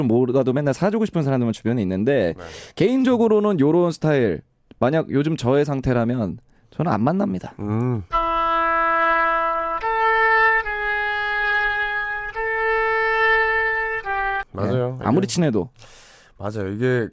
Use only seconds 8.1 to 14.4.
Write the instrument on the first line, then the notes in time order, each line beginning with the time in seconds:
oboe
8.12 E4
9.81 A4
10.64 G#4
12.34 A4
14.03 G4